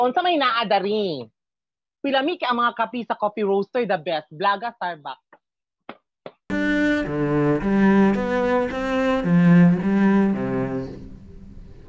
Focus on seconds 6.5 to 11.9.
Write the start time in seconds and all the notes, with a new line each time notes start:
6.50 D4
7.06 D3
7.61 G3
8.14 B3
8.71 C4
9.23 F3
9.82 G3
10.33 C3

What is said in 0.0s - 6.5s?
unsa may naadari? Pilami kay ang mga kape sa coffee roaster the best. Blaga Starbucks.